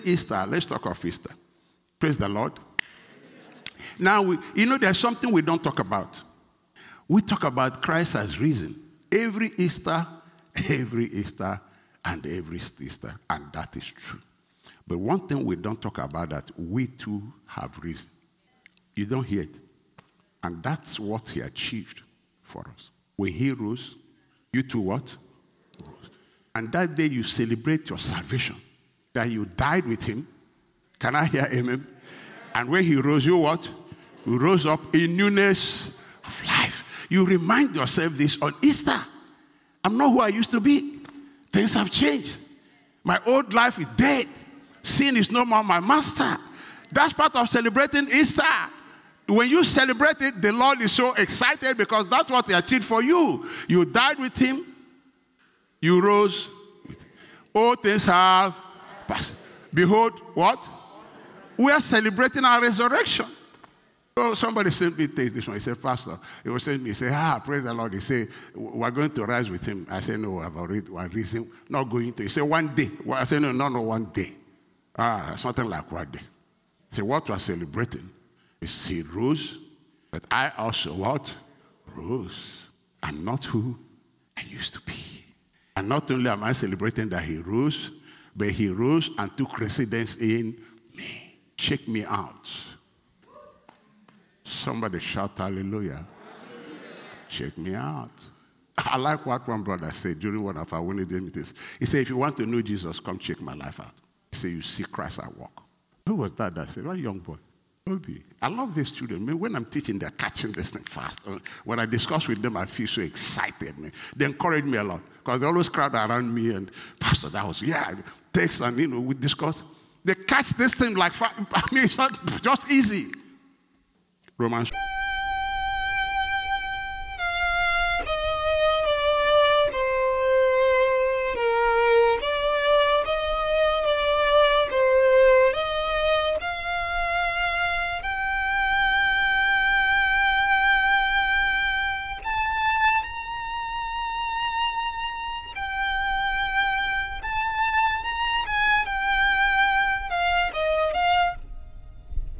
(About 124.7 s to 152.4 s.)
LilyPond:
\new Staff \with { instrumentName = "violin" } { \time 4/4 \tempo 4 = 72 g''2. f''4 | dis''4 d''4 c''2 | ais'4 d''4 dis''4 d''4 | c''4 dis''4 f''2 |
g''1~ | g''4 a''4 ais''2~ | ais''4 g''2 a''4 | ais''8 gis''8 g''4. f''8 dis''8 f''8 | }